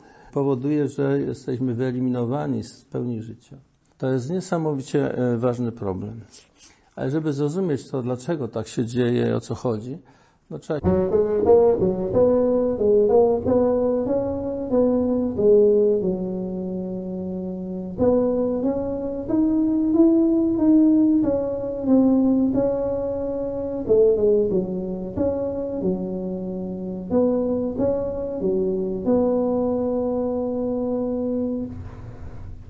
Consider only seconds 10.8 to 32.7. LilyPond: \new Staff \with { instrumentName = "tuba" } { \time 4/4 \tempo 4 = 92 fis8 gis8 ais8 fis8 b4 gis8 ais8 | b4 cis'4 b4 gis4 | fis2. b4 | cis'4 dis'4 e'4 dis'4 |
cis'4 c'4 cis'2 | a8 gis8 fis4 cis'4 fis4~ | fis4 b4 cis'4 fis4 | b1 | }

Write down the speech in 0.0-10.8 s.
powoduje, że jesteśmy wyeliminowani z pełni życia. To jest niesamowicie e, ważny problem. Ale żeby zrozumieć to, dlaczego tak się dzieje i o co chodzi, no trzeba